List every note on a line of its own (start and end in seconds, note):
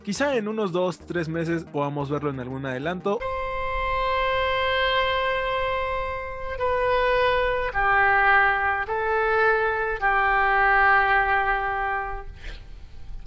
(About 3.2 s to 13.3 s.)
3.20 6.58 C5
6.58 7.71 B4
7.73 8.86 G4
8.87 10.00 A4
10.00 12.26 G4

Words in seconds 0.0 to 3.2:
Quizá en unos 2, 3 meses podamos verlo en algún adelanto.